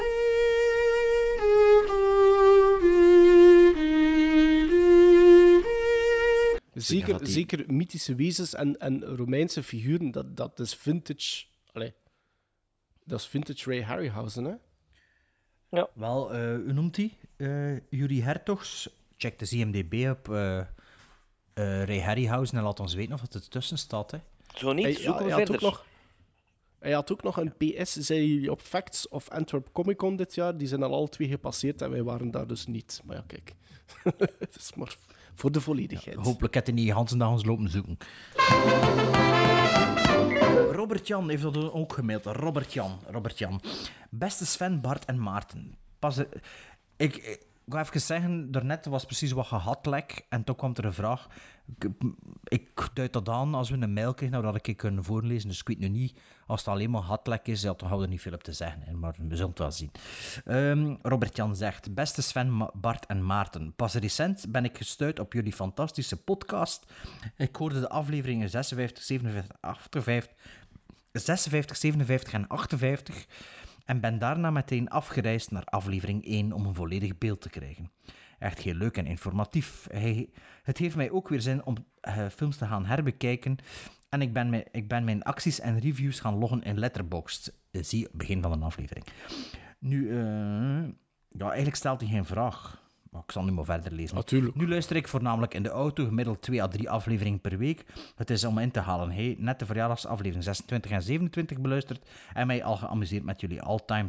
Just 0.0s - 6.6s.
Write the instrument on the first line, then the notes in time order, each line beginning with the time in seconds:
viola
0.00 A#4
1.38 G#4
1.88 G4
2.80 F4
3.74 D#4
4.69 F4
5.64 A#4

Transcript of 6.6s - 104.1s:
Zeker, dat die- zeker mythische wezens en, en Romeinse figuren, dat, dat is vintage... Allee, dat is vintage Ray Harryhausen, hè? Wel, eh hoe noemt hij? Eh Yuri Hertogs. Check de CMDB op eh eh Ray Harryhausen en laat ons weten of het ertussen staat. Hè. Zo niet, Hij, zoeken we verder. ook nog, hij had ook nog een PS, zei hij op Facts of Antwerp Comic Con dit jaar. Die zijn al alle twee gepasseerd en wij waren daar dus niet. Maar ja, kijk. Het is maar voor de volledigheid. Hopelijk heeft hij niet hele dag ons lopen zoeken. Robert Jan heeft dat ook gemaild. Robert Jan, Robert Jan. Beste Sven, Bart en Maarten. Pas, ik, ik, ga even zeggen, daarnet was precies wat gehatlek en toen kwam er een vraag. Ik, duid dat aan als we een mail kregen, nou dat ik het kunnen voorlezen. Dus ik weet nu niet, als het alleen maar hatlek is, dan houden we er niet veel op te zeggen. Maar we zullen het wel zien. Ehm, Robert Jan zegt, beste Sven, Bart en Maarten. Pas recent ben ik gestuurd op jullie fantastische podcast. Ik hoorde de afleveringen 56, 57, 58, 56, 57 en 58 en ben daarna meteen afgereisd naar aflevering 1 om een volledig beeld te krijgen. Echt heel leuk en informatief. Het heeft mij ook weer zin om eh, films te gaan herbekijken en ik ben, mijn, ik ben mijn acties en reviews gaan loggen in Letterboxd. Eh, Zie begin van een aflevering. Nu, eh, ja, eigenlijk stelt hij geen vraag. Maar ik zal nu maar verder lezen. Natuurlijk. Nu luister ik voornamelijk in de auto, gemiddeld 2 à 3 afleveringen per week. Het is om in te halen. Hey, net de verjaardagsaflevering 26 en 27 beluisterd en mij al geamuseerd met jullie all-time